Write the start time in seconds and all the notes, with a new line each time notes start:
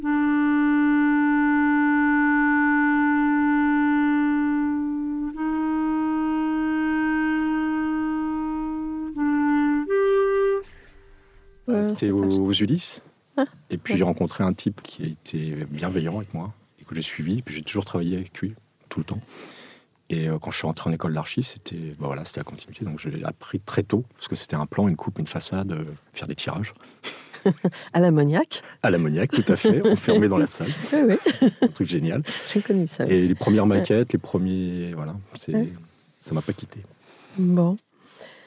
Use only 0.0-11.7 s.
0.00 D4
5.33 D#4
9.13 D4
9.86 G4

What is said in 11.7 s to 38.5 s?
C'était aux Ulysses. Et puis j'ai rencontré un type qui a été bienveillant avec moi et que j'ai suivi. Puis j'ai toujours travaillé avec lui tout le temps. Et euh, quand je suis rentré en école d'archi, c'était bah voilà, c'était la continuité. Donc j'ai appris très tôt parce que c'était un plan, une coupe, une façade, euh, faire des tirages. à l'ammoniac À l'ammoniac, tout à fait, enfermé dans la salle. Oui, oui. un truc génial. J'ai connu ça. Et les premières maquettes, les premiers, voilà, c'est, ça m'a pas quitté. Bon.